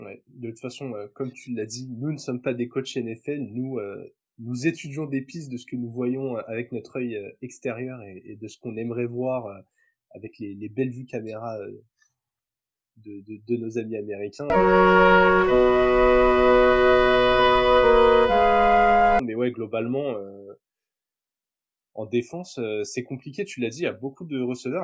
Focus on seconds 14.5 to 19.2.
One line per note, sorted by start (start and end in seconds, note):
14.50 15.47 F#3
14.50 18.28 F#4
14.50 15.44 A#4
14.50 15.47 C#5
15.46 17.35 B2
15.46 19.19 B4
15.46 18.28 D#5
17.36 17.81 B3
17.81 18.28 A#3
18.28 19.19 G#3
18.28 19.19 G#4
18.28 19.19 F5